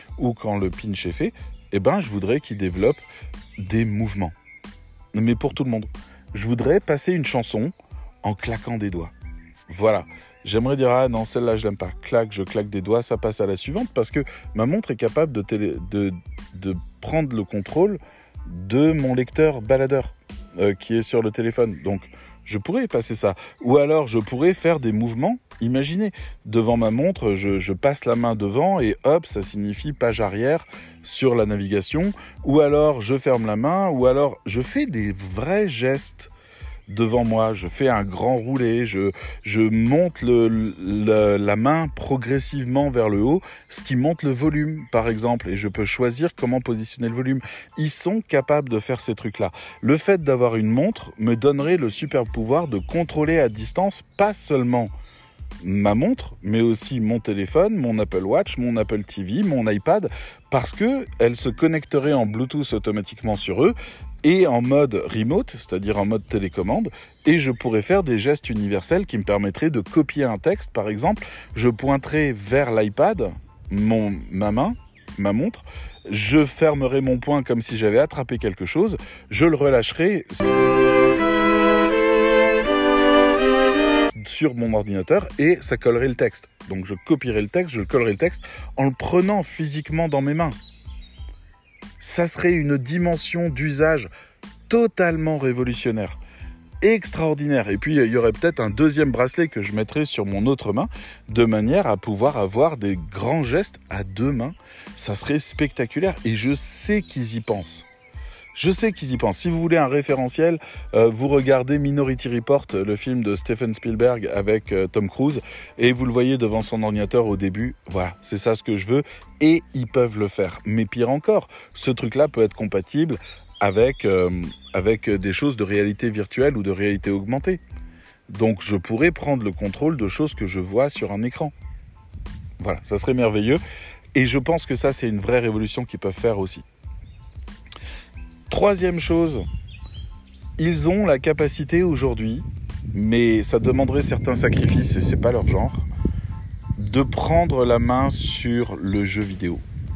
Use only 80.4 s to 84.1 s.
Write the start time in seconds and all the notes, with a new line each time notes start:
80.40 C3 E4 G4 C5
81.17 G#3 B4 E5
81.89 A3 A4 C5
82.63 B3 D4 G4 D5
83.36 C4 D#5
83.73 A#3 D4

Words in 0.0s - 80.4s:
ou quand le pinch est fait. Eh ben, je voudrais qu'ils développent des mouvements. Mais pour tout le monde. Je voudrais passer une chanson en claquant des doigts. Voilà. J'aimerais dire, ah non, celle-là, je l'aime pas. Clac, je claque des doigts, ça passe à la suivante parce que ma montre est capable de prendre le contrôle de mon lecteur baladeur euh, qui est sur le téléphone. Donc, je pourrais passer ça. Ou alors, je pourrais faire des mouvements. Imaginez, devant ma montre, je, je passe la main devant et hop, ça signifie page arrière sur la navigation. Ou alors, je ferme la main. Ou alors, je fais des vrais gestes devant moi, je fais un grand roulé, je, monte la main progressivement vers le haut, ce qui monte le volume, par exemple, et je peux choisir comment positionner le volume. Ils sont capables de faire ces trucs-là. Le fait d'avoir une montre me donnerait le super pouvoir de contrôler à distance, pas seulement ma montre, mais aussi mon téléphone, mon Apple Watch, mon Apple TV, mon iPad, parce que elle se connecterait en Bluetooth automatiquement sur eux et en mode remote, c'est-à-dire en mode télécommande, et je pourrais faire des gestes universels qui me permettraient de copier un texte. Par exemple, je pointerai vers l'iPad, mon, ma main, ma montre, je fermerai mon poing comme si j'avais attrapé quelque chose, je le relâcherai